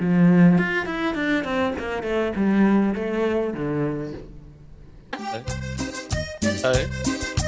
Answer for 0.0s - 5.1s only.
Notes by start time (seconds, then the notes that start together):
0.00 F3
0.58 F4
0.85 E4
1.14 D4
1.44 C4
1.79 A#3
2.03 A3
2.35 G3
2.95 A3
3.53 D3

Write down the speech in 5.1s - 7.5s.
A ver. A ver.